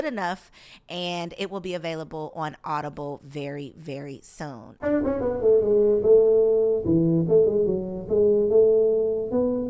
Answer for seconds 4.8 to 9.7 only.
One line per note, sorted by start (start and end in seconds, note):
4.82 5.02 D4
5.04 5.20 C#4
5.20 5.41 B3
5.41 5.61 A3
5.61 6.02 G#3
6.02 6.84 A3
6.85 7.25 E3
7.28 7.45 A3
7.45 7.66 G#3
7.66 8.07 F#3
8.08 8.49 G#3
8.49 9.31 A3
9.31 9.69 B3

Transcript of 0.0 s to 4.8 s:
enough and it will be available on Audible very, very soon.